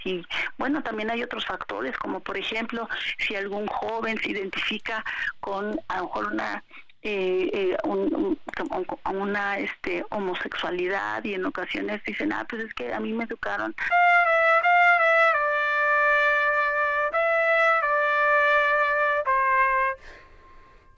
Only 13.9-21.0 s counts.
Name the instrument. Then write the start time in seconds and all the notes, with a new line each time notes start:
trumpet
13.90 F5
14.25 E5
14.63 F5
14.98 E5
15.33 D5
17.12 E5
17.82 D5
19.25 C5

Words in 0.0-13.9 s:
Y bueno, también hay otros factores, como por ejemplo, si algún joven se identifica con a lo mejor una eh, eh una este homosexualidad y en ocasiones dicen ah pues es que a mí me educaron